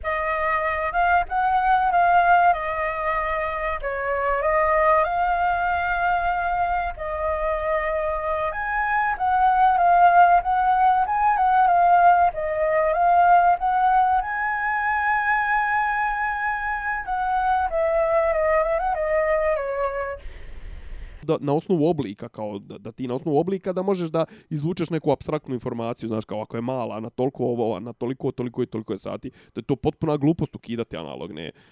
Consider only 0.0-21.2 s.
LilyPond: \new Staff \with { instrumentName = "flute" } { \time 4/4 \tempo 4 = 95 dis''4. f''8 fis''4 f''4 | dis''2 cis''4 dis''4 | f''2. dis''4~ | dis''4. gis''4 fis''4 f''8~ |
f''8 fis''4 gis''8 fis''8 f''4 dis''8~ | dis''8 f''4 fis''4 gis''4.~ | gis''2. fis''4 | e''4 dis''8 e''16 fis''16 dis''4 cis''4 | }